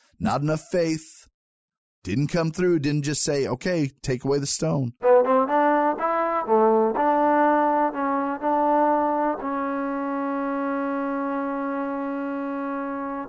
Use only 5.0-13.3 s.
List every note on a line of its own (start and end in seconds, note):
5.02 5.24 B3
5.24 5.47 C4
5.47 5.96 D4
5.99 6.45 E4
6.45 6.94 A3
6.96 7.92 D4
7.92 8.40 C#4
8.40 9.38 D4
9.41 13.28 C#4